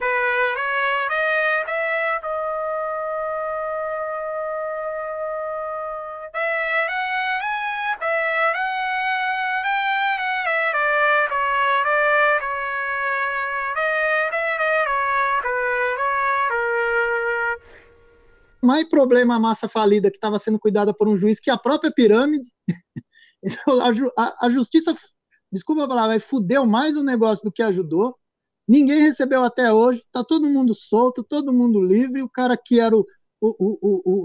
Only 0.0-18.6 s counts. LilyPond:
\new Staff \with { instrumentName = "trumpet" } { \time 4/4 \tempo 4 = 109 b'4 cis''4 dis''4 e''4 | dis''1~ | dis''2.~ dis''8 e''8~ | e''8 fis''4 gis''4 e''4 fis''8~ |
fis''4. g''4 fis''8 e''8 d''8~ | d''8 cis''4 d''4 cis''4.~ | cis''4 dis''4 e''8 dis''8 cis''4 | b'4 cis''4 ais'2 | }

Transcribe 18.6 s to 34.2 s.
mais problema a massa falida que estava sendo cuidada por um juiz que a própria pirâmide. então, a, a, justiça, desculpa a palavra, fudeu mais o negócio do que ajudou. Ninguém recebeu até hoje, está todo mundo solto, todo mundo livre, o cara que era o, o, o,